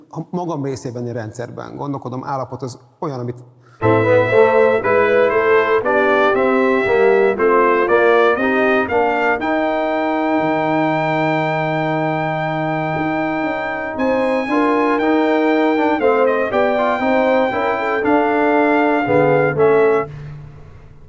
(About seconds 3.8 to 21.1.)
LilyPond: <<
  \new Staff \with { instrumentName = "trumpet" } { \time 4/4 \tempo 4 = 118 e''2 b'4 c''4 | d''4 e''2 c''4 | d''4 dis''4 f''4 g''4~ | g''1~ |
g''1 | gis''2 g''2 | f''8 dis''8 g''2. | f''2. e''4 | }
  \new Staff \with { instrumentName = "horn" } { \time 4/4 a'8 b'8 c''4 b'4 a'4 | g'2. f'4~ | f'4 g'4 ais'2~ | ais'1~ |
ais'1 | c''4 ais'2. | c''4 d''4 c''4 ais'8 a'8~ | a'2 gis'4 a'4 | }
  \new Staff \with { instrumentName = "trombone" } { \time 4/4 c'8 b8 a4 e'2 | d'4 c'4 ais4 c'4 | ais4 dis'4 d'4 dis'4~ | dis'1~ |
dis'1~ | dis'4 f'4 dis'4. d'8 | c'4 g'8 f'8 dis'4 e'4 | d'2 b4 cis'4 | }
  \new Staff \with { instrumentName = "tuba" } { \time 4/4 a,4 a4 gis4 a4 | b4 c'4 g4 a4 | ais4 c'4 ais4 dis'4~ | dis'4 dis2.~ |
dis2 dis'4 cis'4 | c'4 d'4 dis'2 | a4 b4 c'4 cis'4 | d'2 d4 a4 | }
>>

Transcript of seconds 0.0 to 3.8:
magam részében egy rendszerben gondolkodom, állapot az olyan, amit,